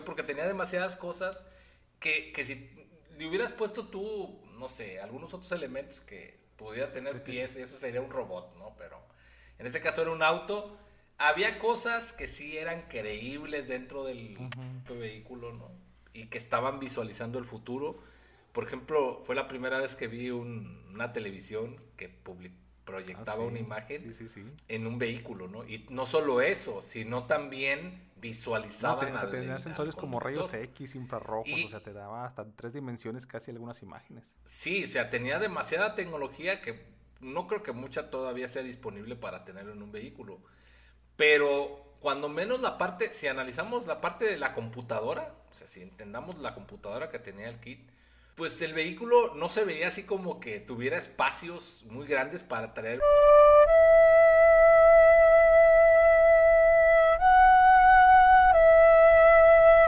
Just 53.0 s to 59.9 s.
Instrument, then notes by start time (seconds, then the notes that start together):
flute
53.00 D5
53.66 E5
57.18 F#5
58.53 E5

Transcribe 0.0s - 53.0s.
Porque tenía demasiadas cosas que, que si le hubieras puesto tú, no sé, algunos otros elementos que pudiera tener pies, y eso sería un robot, ¿no? Pero en este caso era un auto. Había cosas que sí eran creíbles dentro del vehículo, ¿no? Y que estaban visualizando el futuro. Por ejemplo, fue la primera vez que vi una televisión que proyectaba ah, una imagen en un vehículo, ¿no? Y no solo eso, sino también visualizaban no, tenía, sensores como rayos X, infrarrojos, o sea, te daba hasta tres dimensiones casi algunas imágenes. Sí, o sea, tenía demasiada tecnología que no creo que mucha todavía sea disponible para tenerlo en un vehículo. Pero cuando menos la parte, si analizamos la parte de la computadora, o sea, si entendamos la computadora que tenía el kit, pues el vehículo no se veía así como que tuviera espacios muy grandes para traer